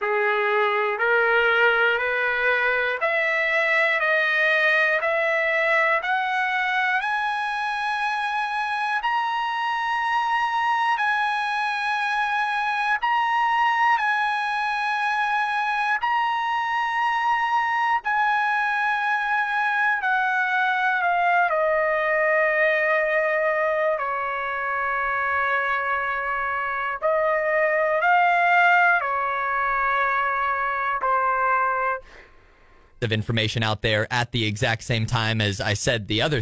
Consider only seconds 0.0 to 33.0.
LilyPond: \new Staff \with { instrumentName = "trumpet" } { \time 4/4 \tempo 4 = 60 gis'4 ais'4 b'4 e''4 | dis''4 e''4 fis''4 gis''4~ | gis''4 ais''2 gis''4~ | gis''4 ais''4 gis''2 |
ais''2 gis''2 | fis''4 f''8 dis''2~ dis''8 | cis''2. dis''4 | f''4 cis''2 c''4 | }